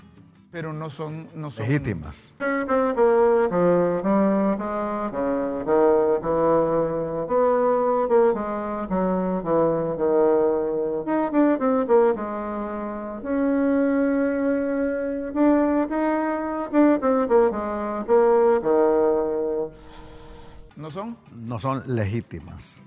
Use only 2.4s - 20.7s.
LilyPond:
\new Staff \with { instrumentName = "bassoon" } { \time 4/4 \tempo 4 = 111 cis'8 c'8 ais4 f4 g4 | gis4 cis4 dis4 e4~ | e4 b4. ais8 gis4 | fis4 e4 dis2 |
dis'8 d'8 c'8 ais8 gis2 | cis'1 | d'4 dis'4. d'8 c'8 ais8 | gis4 ais4 dis2 | }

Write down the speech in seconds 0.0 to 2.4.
pero no son, no son legítimas.